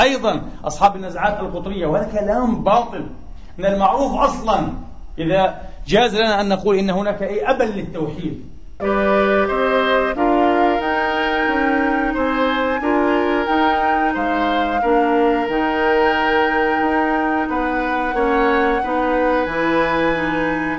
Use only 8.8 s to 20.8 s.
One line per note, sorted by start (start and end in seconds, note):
8.80 9.47 G3
8.80 10.14 G4
8.80 9.47 B4
8.80 9.47 D5
9.47 10.14 C4
9.47 10.14 C5
9.47 10.14 D#5
10.14 10.79 D4
10.14 10.79 F4
10.14 12.13 A#4
10.14 10.80 F5
10.79 11.45 D#4
10.79 12.79 D#4
10.79 12.14 G5
11.47 12.14 C#4
12.13 12.80 C4
12.13 12.80 C5
12.13 13.46 G#5
12.80 13.46 D4
12.80 13.46 F4
12.80 14.13 A#4
13.46 14.79 D#4
13.46 14.14 D#4
13.46 14.12 G5
14.13 14.82 G#3
14.13 14.80 C5
14.13 15.49 F5
14.81 15.48 A#3
14.81 15.48 D4
14.81 17.48 A#4
15.48 16.80 D#3
15.48 18.14 D#4
15.48 17.48 G5
16.80 17.47 D#4
17.48 18.13 B3
17.48 18.15 B4
17.48 19.44 F#5
18.13 18.80 A#3
18.13 18.81 C#4
18.13 18.81 C#5
18.82 19.46 B3
18.82 19.48 D#4
18.82 20.79 B4
19.44 20.79 E3
19.44 20.13 E4
19.44 20.77 G#5
20.13 20.79 D#4